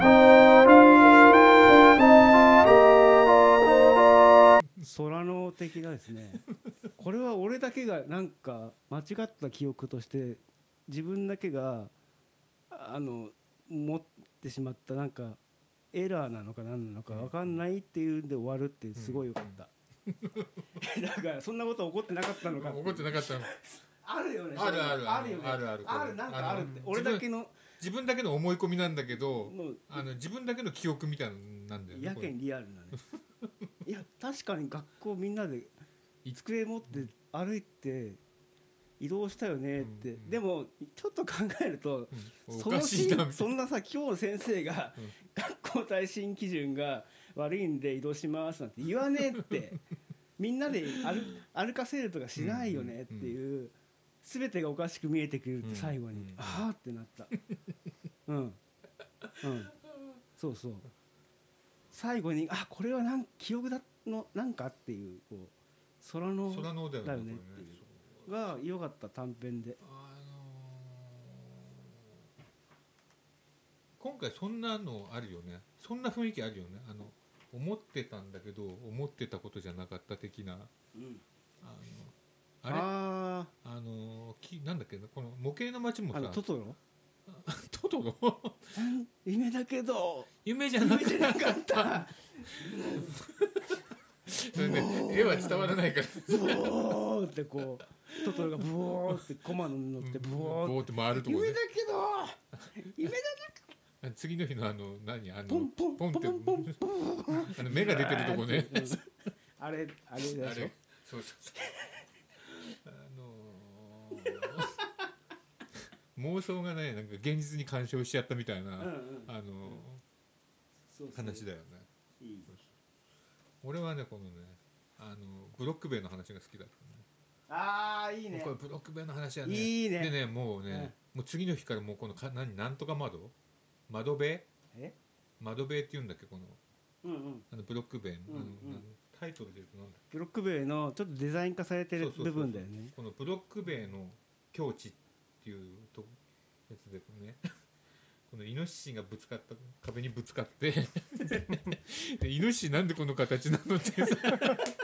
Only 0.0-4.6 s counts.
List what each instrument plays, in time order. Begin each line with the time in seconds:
0.00 tuba C4, trombone D#4, horn C5, trumpet G5
0.64 tuba D4, trombone F4, trumpet F5
1.02 horn A#4
1.30 tuba D#4, trumpet G5
1.68 tuba D4
1.97 tuba C4, trombone D#4, horn D#5, trumpet A5
2.32 trombone F4
2.65 tuba A#3, trombone G4, trumpet A#5
3.26 trombone F4, horn D5
3.65 trombone D#4, horn C5
3.95 trombone F4, horn D5